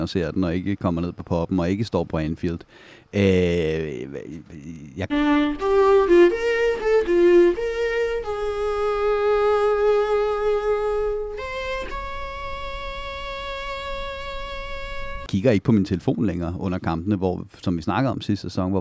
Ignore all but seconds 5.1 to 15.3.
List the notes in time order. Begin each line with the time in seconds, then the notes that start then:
5.10 D4
5.59 G4
6.07 F4
6.30 A#4
6.80 A4
7.06 F4
7.56 A#4
8.23 G#4
11.38 C5
11.90 C#5